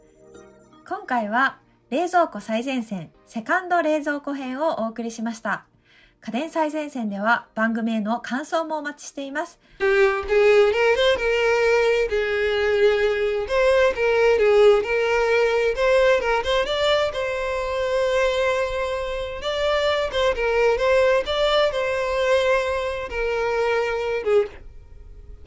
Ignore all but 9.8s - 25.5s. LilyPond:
\new Staff \with { instrumentName = "violin" } { \time 4/4 \tempo 4 = 131 g'4 gis'4 ais'8 c''8 ais'4~ | ais'4 gis'2. | c''4 ais'4 gis'4 ais'4~ | ais'4 c''4 ais'8 c''8 d''4 |
c''1~ | c''4 d''4. c''8 ais'4 | c''4 d''4 c''2~ | c''4 ais'2~ ais'8 gis'8 | }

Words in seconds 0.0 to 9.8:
今回は冷蔵庫最前線セカンド冷蔵庫編をお送りしました。家電最前線では番組への感想もお待ちしています。